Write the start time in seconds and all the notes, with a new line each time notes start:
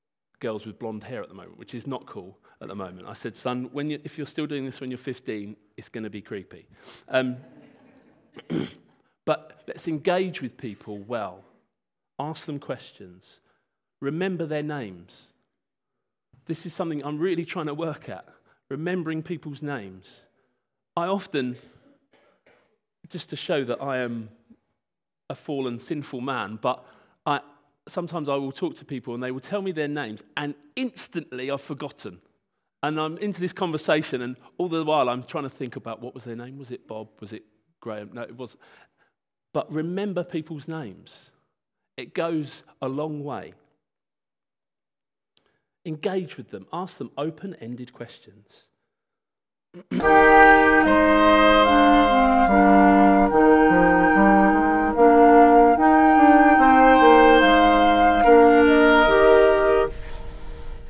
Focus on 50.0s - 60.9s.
50.00 D#3 D#4 G4 G5
50.83 G#3 C5 D#5
51.64 D4 F5
52.08 C4
52.46 G3 D4 A#4
53.29 D#3 D#4 G5
53.68 F3
54.14 G3
54.52 G#3
54.95 A#3 D4 F5
55.76 D#4 G5
56.16 D4
56.57 C4 C5
57.00 A#3
57.40 G#3 F5
58.23 A#3 D4 A#4
58.66 D#5
59.06 D#3 G4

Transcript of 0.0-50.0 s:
girls with blonde hair at the moment, which is not cool at the moment. I said, son, when you, if you're still doing this when you're 15, it's going to be creepy. Um, but let's engage with people well, ask them questions, remember their names. This is something I'm really trying to work at, remembering people's names. I often, just to show that I am a fallen, sinful man, but I, sometimes I will talk to people and they will tell me their names, and instantly I've forgotten. And I'm into this conversation, and all the while I'm trying to think about what was their name. Was it Bob? Was it Graham? No, it wasn't. But remember people's names. It goes a long way. Engage with them, ask them open ended questions.